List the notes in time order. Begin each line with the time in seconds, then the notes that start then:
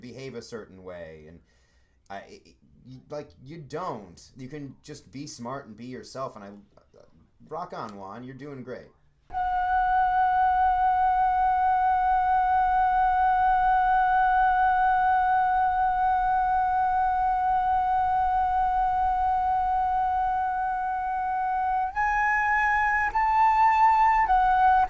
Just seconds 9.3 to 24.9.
9.30 F#5
21.93 G#5
23.12 A5
24.26 F#5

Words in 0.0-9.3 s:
behave a certain way. And I you, like you don't. You can just be smart and be yourself. And I rock on Juan. You're doing great.